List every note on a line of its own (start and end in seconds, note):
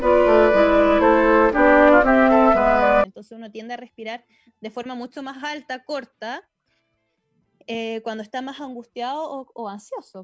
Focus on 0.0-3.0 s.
0.00 0.25 B3
0.00 0.52 F4
0.00 1.01 B4
0.00 1.00 D5
0.25 0.51 A3
0.53 0.99 G#3
0.53 1.51 E4
0.99 1.50 A3
0.99 1.52 A4
0.99 1.51 C5
1.51 2.01 B3
1.51 2.01 D4
1.51 1.91 G4
1.51 2.04 D5
1.91 2.03 F4
2.01 2.52 C4
2.01 2.30 G4
2.01 2.81 E5
2.30 2.55 A4
2.52 3.04 G#3
2.52 3.03 B3
2.52 3.04 B4
2.81 3.04 D5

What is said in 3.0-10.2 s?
Entonces uno tiende a respirar de forma mucho más alta, corta, eh, cuando está más angustiado o, o ansioso.